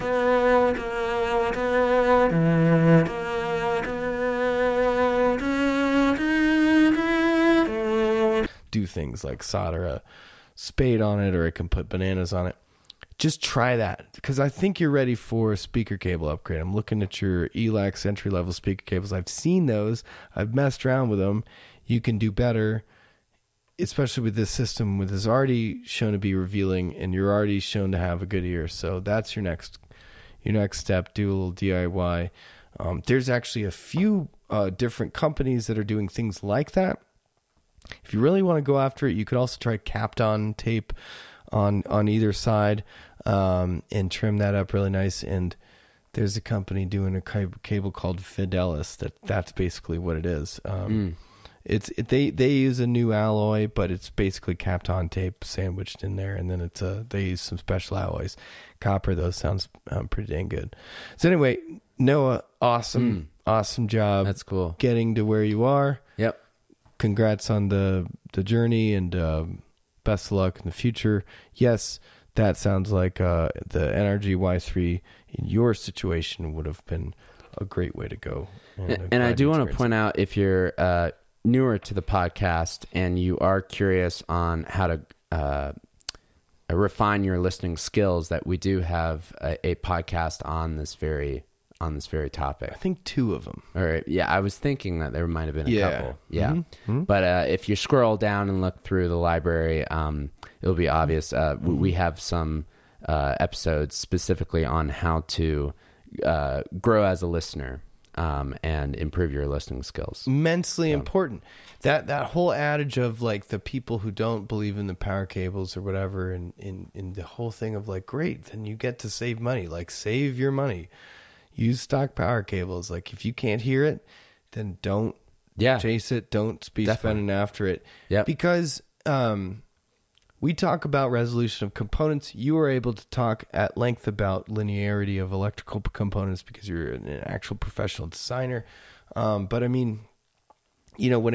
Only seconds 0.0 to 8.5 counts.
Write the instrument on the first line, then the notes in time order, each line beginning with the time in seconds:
cello
0.00 B3
0.77 A#3
1.54 B3
2.30 E3
3.06 A#3
3.85 B3
5.39 C#4
6.16 D#4
6.94 E4
7.66 A3